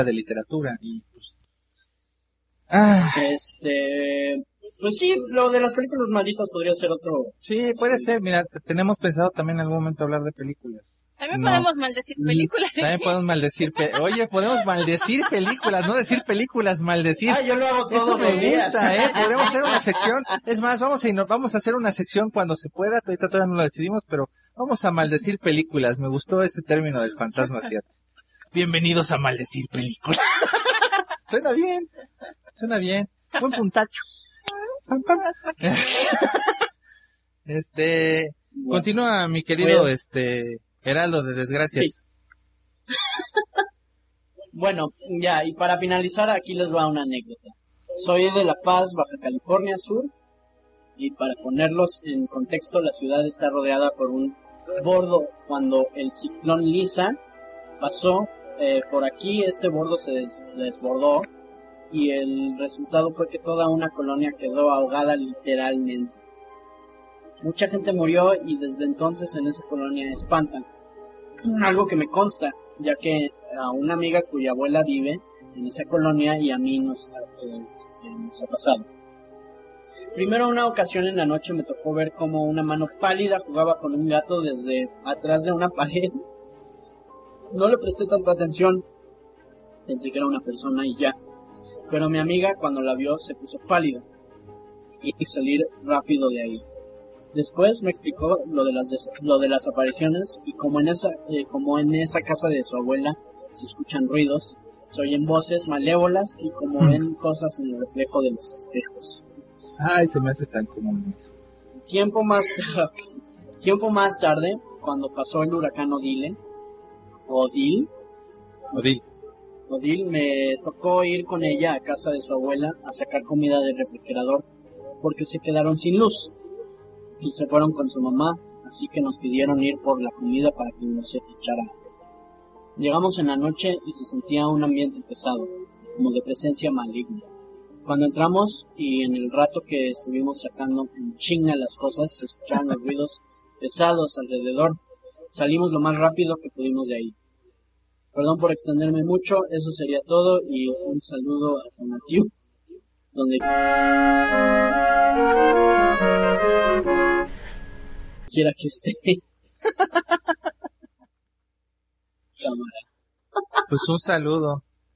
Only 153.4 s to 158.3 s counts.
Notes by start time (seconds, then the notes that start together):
153.40 C#4 G#4 F5
154.28 G#3 C4 D#5
154.68 C#4 F5
155.12 A#3 A#4 F#5
155.34 D#4 C5
155.52 F4 C#5 F5
155.76 G#3
155.97 F#3 A#4 D#5
156.22 C5
156.31 A#4
156.38 G#3 G#4 C5
156.64 F#4
156.82 C#3 F4 G#4 C#5